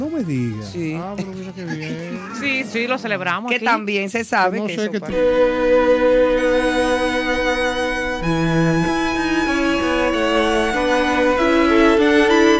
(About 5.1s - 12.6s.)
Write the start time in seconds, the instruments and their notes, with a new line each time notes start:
5.10 cello B3, viola D#4, violin B4
6.37 violin F#5
8.21 cello E3, viola E4, violin G#5
8.86 cello E4
9.15 cello D#4
9.46 cello C#4, violin C#5
9.81 cello B3
10.13 cello A3, violin F#5
10.72 cello B3, viola D4, violin B4
11.37 cello C#4, viola E4, violin E5
11.68 violin A4
11.97 cello D4, viola D4, violin F#5
12.28 viola E4, violin B5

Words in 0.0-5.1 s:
No me digas. Sí. Ah, pero mira qué bien. Sí, sí, lo celebramos que aquí. también se sabe no que sé eso qué pasa.